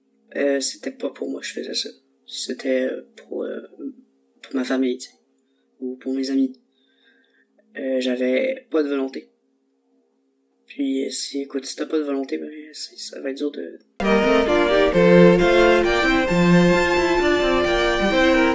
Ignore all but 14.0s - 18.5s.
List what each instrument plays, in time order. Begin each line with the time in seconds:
14.00 cello G3, viola A#3, violin A#4 D#5
14.22 cello A3, viola C4
14.46 cello A#3, viola D4, violin F4 D5
14.69 viola D#4, violin G4
14.92 cello F3, viola F4, violin A4 C5
15.38 cello A3, violin C5 F5
15.83 cello A#3, violin D5 G5
16.02 cello C4, viola E4, violin C5
16.27 cello F3, viola F4, violin A5
16.73 cello F4
16.96 cello E4
17.20 cello D4, violin D5
17.41 cello C4
17.63 cello A#3, violin G5
18.00 cello G3
18.09 cello C4, viola E4, violin C5
18.34 violin A#4